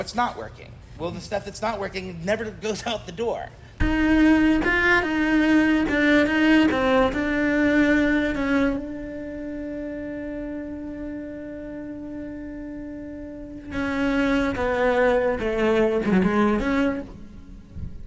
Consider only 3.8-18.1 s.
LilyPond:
\new Staff \with { instrumentName = "cello" } { \time 4/4 \tempo 4 = 145 dis'2 f'4 dis'4~ | dis'4 d'4 dis'4 c'4 | d'2. cis'4 | d'1~ |
d'1~ | d'1 | cis'2 b2 | a4. gis16 fis16 gis4 cis'4 | }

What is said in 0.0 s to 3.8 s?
What's not working? Well, the stuff that's not working never goes out the door.